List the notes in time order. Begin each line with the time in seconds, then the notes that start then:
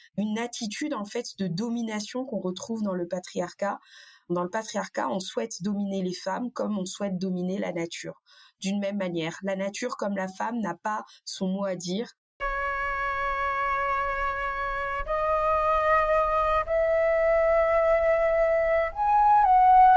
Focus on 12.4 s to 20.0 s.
12.40 C#5
15.05 D#5
16.66 E5
18.91 G#5
19.44 F#5